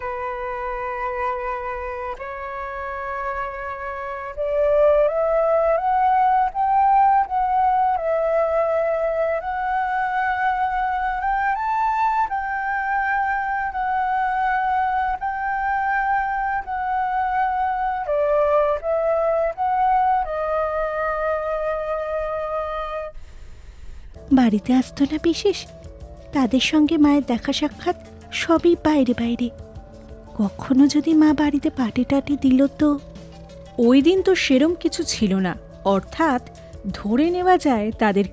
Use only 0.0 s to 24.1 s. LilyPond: \new Staff \with { instrumentName = "flute" } { \time 4/4 \tempo 4 = 83 b'2. cis''4~ | cis''2 d''4 e''4 | fis''4 g''4 fis''4 e''4~ | e''4 fis''2~ fis''8 g''8 |
a''4 g''2 fis''4~ | fis''4 g''2 fis''4~ | fis''4 d''4 e''4 fis''4 | dis''1 | }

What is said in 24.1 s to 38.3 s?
বাড়িতে আসতো না বিশেষ। তাদের সঙ্গে মায়ের দেখা সাক্ষাৎ সবই বাইরে বাইরে। কখনো যদি মা বাড়িতে পাটে টাটে দিল তো ওই দিন তো সেরম কিছু ছিল না। অর্থাৎ ধরে নেওয়া যায় তাদের